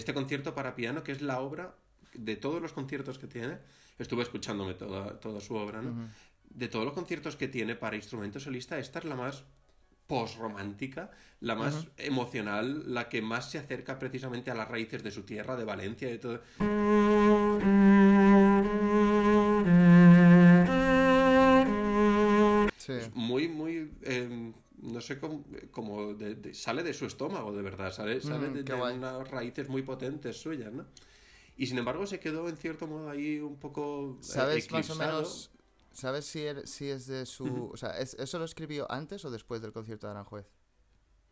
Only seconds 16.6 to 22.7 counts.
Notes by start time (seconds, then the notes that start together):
16.60 G#3
17.63 G3
18.63 G#3
19.65 F3
20.66 C4
21.66 G#3